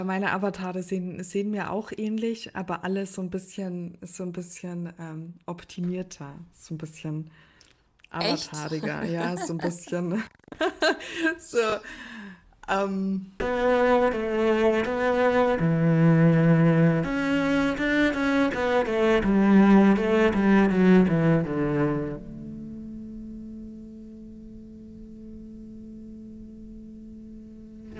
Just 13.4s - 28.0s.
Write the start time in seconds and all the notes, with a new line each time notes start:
13.40 B3
14.12 A3
14.85 B3
15.59 E3
17.04 C#4
17.77 D4
18.14 C#4
18.54 B3
18.85 A3
19.23 G3
19.96 A3
20.33 G3
20.70 F#3
21.08 E3
21.44 D3
22.16 A3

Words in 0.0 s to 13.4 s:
meine Avatare sehen, sehen mir auch ähnlich, aber alles so ein bisschen, so ein bisschen ähm, optimierter, so ein bisschen avatariger, Echt? ja, so ein bisschen, so ähm,